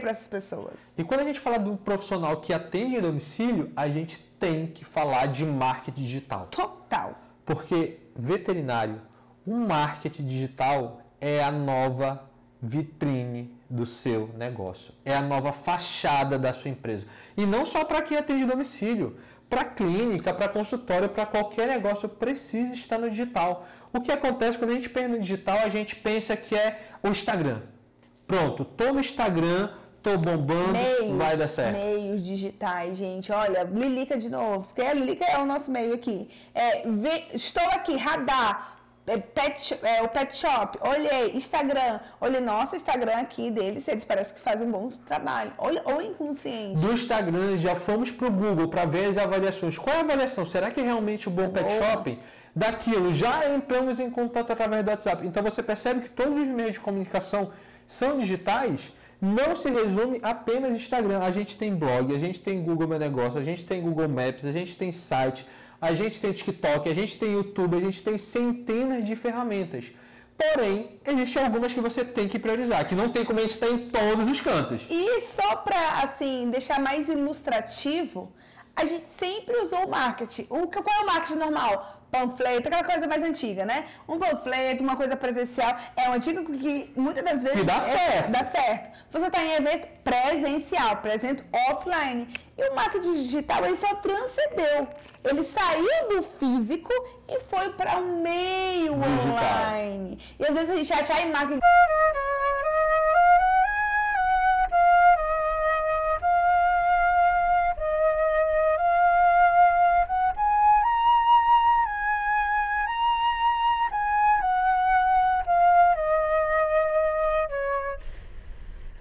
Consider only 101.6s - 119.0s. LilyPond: \new Staff \with { instrumentName = "flute" } { \time 4/4 \tempo 4 = 117 f''8 dis''8 cis''4 dis''4 f''8 fis''8 | gis''4 fis''4 f''4 dis''4~ | dis''4 f''2. | dis''2 f''2~ |
f''8 fis''8 gis''4 ais''2 | gis''2 ais''2 | gis''4 fis''2 f''4 | dis''2. cis''4 | }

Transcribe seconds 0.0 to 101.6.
para essas pessoas. E quando a gente fala do profissional que atende em domicílio, a gente tem que falar de marketing digital. Total. Porque veterinário, o marketing digital é a nova vitrine do seu negócio. É a nova fachada da sua empresa. E não só para quem atende domicílio, para clínica, para consultório, para qualquer negócio precisa estar no digital. O que acontece quando a gente pensa no digital, a gente pensa que é o Instagram. Pronto, tô no Instagram, tô bombando, meios, vai dar certo. Meios digitais, gente. Olha, Lilica de novo, porque a Lilica é o nosso meio aqui. É, vê, estou aqui, radar pet, é, o pet shop, olhei, Instagram, olhei, nossa, Instagram aqui deles, eles parecem que fazem um bom trabalho. Olha, ou inconsciente. Do Instagram já fomos para o Google para ver as avaliações. Qual é a avaliação? Será que é realmente o um bom pet Boa. shopping? Daquilo, já entramos em contato através do WhatsApp. Então você percebe que todos os meios de comunicação são digitais não se resume apenas Instagram. A gente tem blog, a gente tem Google Meu Negócio, a gente tem Google Maps, a gente tem site, a gente tem TikTok, a gente tem YouTube, a gente tem centenas de ferramentas. Porém, existem algumas que você tem que priorizar, que não tem como a gente estar em todos os cantos. E só para assim deixar mais ilustrativo, a gente sempre usou o marketing. O, qual é o marketing normal? Panfleto, aquela coisa mais antiga, né? Um panfleto, uma coisa presencial, é uma antiga que muitas das vezes... Que dá é, certo. Dá certo. Se você está em evento presencial, presente offline. E o marketing digital, ele só transcendeu. Ele saiu do físico e foi para o um meio digital. online. E às vezes a gente acha em marketing